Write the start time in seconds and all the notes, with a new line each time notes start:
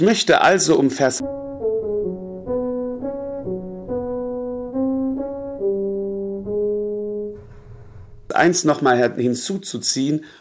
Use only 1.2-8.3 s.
1.20 C#4
1.60 A3
1.82 G#3
2.03 F#3
2.46 B3
3.01 C#4
3.44 F#3
3.88 B3
4.73 C4
5.16 C#4
5.59 G3
6.45 G#3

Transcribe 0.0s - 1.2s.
möchte also, um Vers